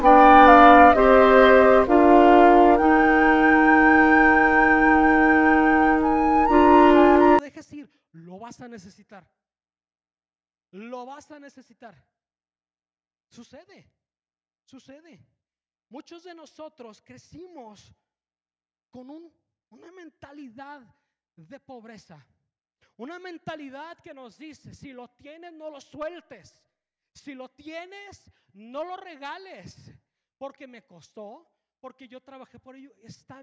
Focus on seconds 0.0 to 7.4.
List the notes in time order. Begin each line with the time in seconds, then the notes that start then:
0.00 B3 D4 D5 G5
0.47 F5
0.92 C4 G4 C5 D#5
1.87 D4 F4 A#4 F5
2.77 D#4 G5
6.02 G#5
6.46 D4 F4 A#5
6.94 G#5
7.19 A#5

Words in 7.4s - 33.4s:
dejes ir, lo vas a necesitar. Lo vas a necesitar. Sucede, sucede. Muchos de nosotros crecimos con una mentalidad de pobreza. Una mentalidad que nos dice, si lo tienes, no lo sueltes. Si lo tienes, no lo regales. Porque me costó, porque yo trabajé por ello. Está